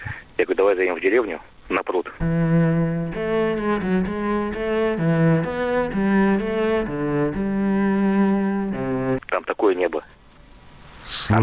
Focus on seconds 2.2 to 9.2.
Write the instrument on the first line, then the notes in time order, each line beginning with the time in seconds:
cello
2.20 E3
3.14 A3
3.58 G#3
3.82 F#3
4.06 G#3
4.53 A3
4.98 E3
5.44 B3
5.93 G3
6.39 A3
6.86 D3
7.34 G3
8.72 C3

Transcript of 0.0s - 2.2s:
Я говорю, давай зайдем в деревню на пруд.